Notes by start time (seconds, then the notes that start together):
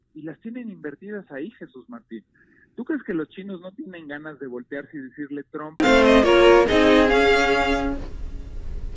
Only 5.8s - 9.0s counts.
5.80 A3 C4 C5 F5
6.04 D#5
6.23 A#3 F4 A#4 C#5
6.67 C4 D#4 G#4 D#5
7.07 C#4 F5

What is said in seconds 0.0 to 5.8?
y las tienen invertidas ahí, Jesús Martín. ¿Tú crees que los chinos no tienen ganas de voltearse y decirle, Trump,